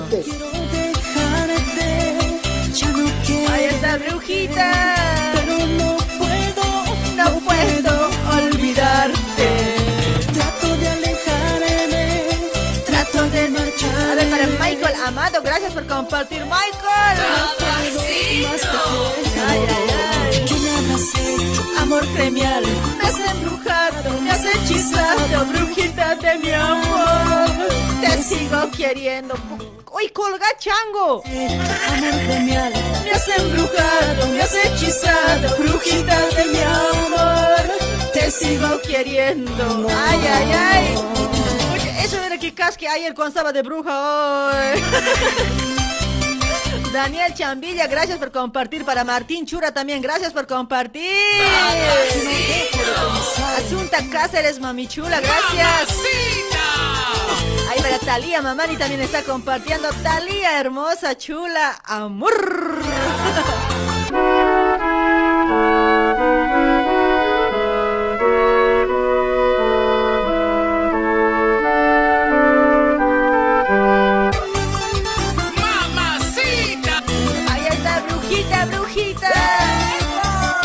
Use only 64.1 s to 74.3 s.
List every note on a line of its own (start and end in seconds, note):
64.10 64.78 D#4
64.10 64.78 F#4
64.10 64.45 B4
64.10 64.78 F#5
64.45 64.77 A4
64.77 65.46 E4
64.77 66.14 E4
64.77 65.46 G#4
64.77 65.48 G#5
65.47 66.16 A3
65.47 66.15 C#5
65.47 67.51 F#5
66.15 66.48 B3
66.15 66.49 D#4
66.15 68.18 B4
66.48 66.82 C#4
66.48 66.83 E4
66.83 67.50 D#4
66.83 67.18 F#4
67.20 67.35 G#4
67.35 67.49 A4
67.49 68.18 G#3
67.49 68.18 G#4
67.49 68.87 E5
68.18 68.86 A#3
68.18 70.23 F#4
68.18 68.86 C#5
68.86 69.54 B3
68.86 70.91 B4
68.86 70.26 D#5
69.57 70.21 A3
70.21 70.90 G#3
70.21 71.57 E4
70.21 70.92 E5
70.91 71.59 A3
70.91 72.95 A4
70.91 71.60 C#5
71.57 73.62 D4
71.57 72.29 D4
71.57 72.30 F#5
72.29 72.97 C4
72.29 72.98 D5
72.97 73.65 B3
72.97 73.31 G4
72.97 74.32 G5
73.31 73.64 A4
73.64 74.32 G3
73.64 74.32 G4
73.64 74.32 B4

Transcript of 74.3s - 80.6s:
Mamacita. Ahí está, brujita, brujita.